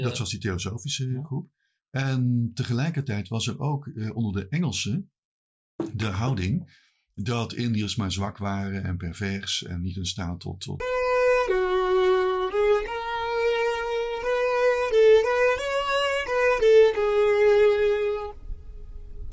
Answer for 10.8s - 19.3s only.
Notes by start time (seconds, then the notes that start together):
10.80 B4
11.48 F#4
12.50 G#4
12.86 A#4
14.22 B4
14.91 A4
15.24 B4
15.58 C#5
16.27 B4
16.60 A4
16.95 G#4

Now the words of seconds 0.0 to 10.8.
Dat was die theosofische groep. En tegelijkertijd was er ook eh, onder de Engelsen de houding dat Indiërs maar zwak waren en pervers en niet in staat tot, tot,